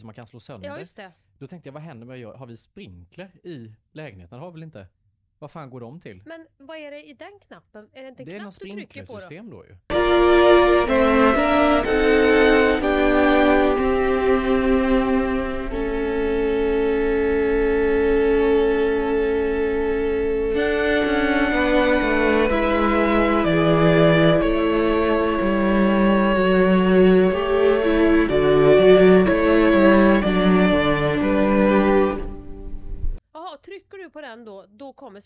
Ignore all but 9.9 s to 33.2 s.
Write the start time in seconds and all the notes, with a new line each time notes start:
9.90 A#3 F4 A#4 D5
10.86 A3 C4 C5 E5
11.35 A#3 D4 A#4
11.84 C4 D#4 A4 F#5
12.79 B3 D4 G4 G5
13.76 C4 E5
15.69 A3 C#4 A4
20.54 D4 F#5
21.05 C#4
21.51 B3 B4
22.01 A3
22.49 G#3 E4 E5
23.44 E3 G#4 D5
24.40 A3 A4 C#5
25.41 G3
26.35 F#3 F#4
27.31 A3 G4
27.83 E4
28.29 D3 F#4 D5
28.77 F#3
29.25 A3 E4 C#5
29.73 G3
30.21 F#3 D4 D5
30.71 D3
31.20 G3 B4
31.67 G4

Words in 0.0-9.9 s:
som man kan slå sönder. Ja, just det. Då tänkte jag vad händer med jag, har vi sprinkler i lägenheten? Det har vi väl inte? Vad fan går de till? Men vad är det i den knappen? Är det inte en det är något knapp du trycker på då? sprinklersystem då ju.